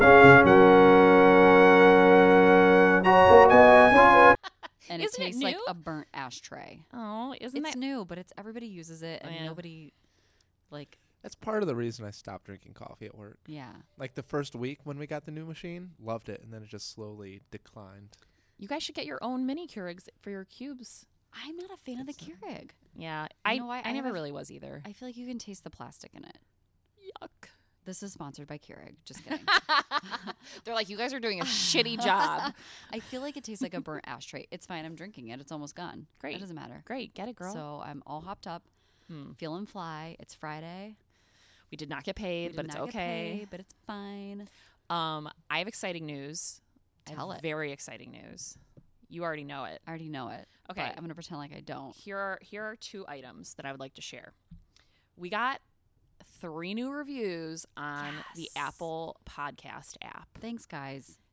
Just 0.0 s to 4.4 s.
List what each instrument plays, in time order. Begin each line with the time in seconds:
0.00 tuba C#4, trombone C#4, horn G#4, trumpet F5
0.22 tuba C#3
0.43 tuba F#3, horn A#4, trumpet F#5
3.03 trombone F#4, horn C#5, trumpet A#5
3.30 tuba A#3
3.48 tuba B3, horn D#5, trumpet G#5
3.91 tuba C#4, trombone F4, horn C#5
4.13 horn B4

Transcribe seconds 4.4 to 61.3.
and Isn't it it tastes like a burnt ashtray. Oh, isn't It's that? new, but it's everybody uses it, and oh, Yeah. nobody like. That's part of the reason I stopped drinking coffee at work. Yeah, Like the first week when we got the new machine, loved it, and then it just slowly declined. You guys should get your own mini Keurigs for your cubes. I'm not a fan of the Keurig. Yeah, I know why? I, I never really was either. I feel like you can taste the plastic in it. This is sponsored by Keurig. Just kidding. They're like, you guys are doing a shitty job. I feel like it tastes like a burnt ashtray. It's fine. I'm drinking it. It's almost gone. Great. It doesn't matter. Great, get it, girl. Hmm. So I'm all hopped up, feeling fly. It's Friday. we did not get paid, We but it's okay. paid, but it's fine. Um, I have exciting news. Tell it. Very exciting news. You already know it. I already know it. Okay. I'm gonna pretend like I don't. Here are here are two items that I would like to share. We got three new reviews on the Apple Podcast app, Thanks, guys.